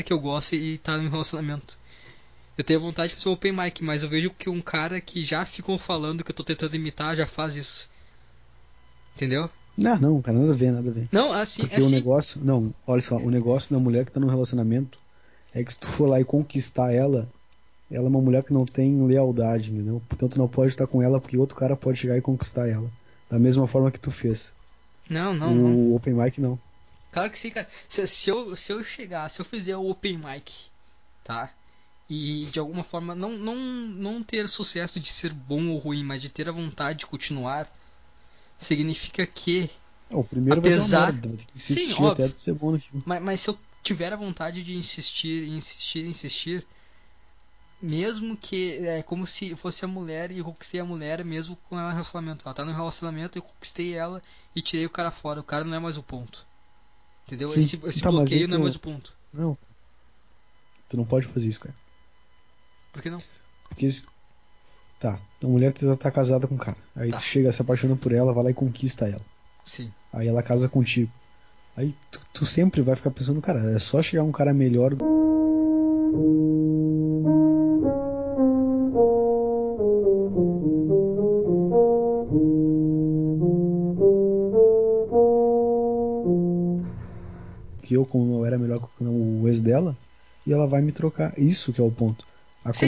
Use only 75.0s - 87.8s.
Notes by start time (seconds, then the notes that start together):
75.00 D#4
76.14 D#3
77.24 D#4
77.82 C#4
78.35 C4
78.94 A#3
79.77 G#3
80.02 G3
80.35 F3
80.61 D#3
80.88 G3
81.16 G#3
81.46 F3
81.70 A#3
82.30 D#3
83.40 F3
83.99 G3
84.52 A3
85.11 A#3
86.24 F3